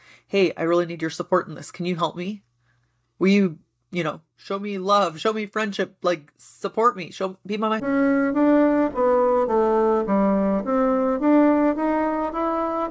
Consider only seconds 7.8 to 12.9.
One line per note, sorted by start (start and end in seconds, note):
7.80 8.33 C#4
8.33 8.90 D4
8.94 9.47 B3
9.47 10.04 A3
10.06 10.64 G3
10.64 11.19 C4
11.19 11.75 D4
11.75 12.32 D#4
12.32 12.90 E4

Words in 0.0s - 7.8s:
"Hey, I really need your support in this. Can you help me? Will you, you know, show me love, show me friendship, like support me, show be by my